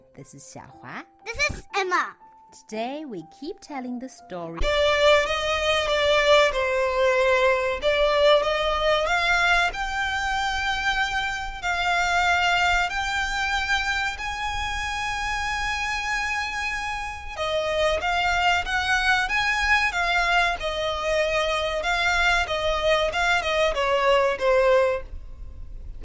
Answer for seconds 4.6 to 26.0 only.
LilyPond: \new Staff \with { instrumentName = "violin" } { \time 4/4 \tempo 4 = 94 d''4 dis''4 d''4 c''4~ | c''4 d''4 dis''4 f''4 | g''2. f''4~ | f''4 g''2 gis''4~ |
gis''1 | dis''4 f''4 fis''4 gis''4 | f''4 dis''2 f''4 | dis''4 f''8 dis''8 cis''4 c''4 | }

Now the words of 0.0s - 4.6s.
This is Xiaohua. This is Emma. Today we keep telling the story.